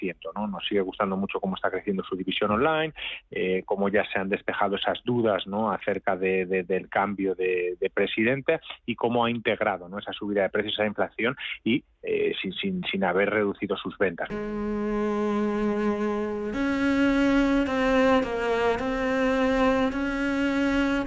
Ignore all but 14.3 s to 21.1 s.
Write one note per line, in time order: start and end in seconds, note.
14.30 16.53 G#3
16.53 17.66 C#4
17.67 18.23 C4
18.23 18.79 A#3
18.79 19.92 C4
19.92 21.05 C#4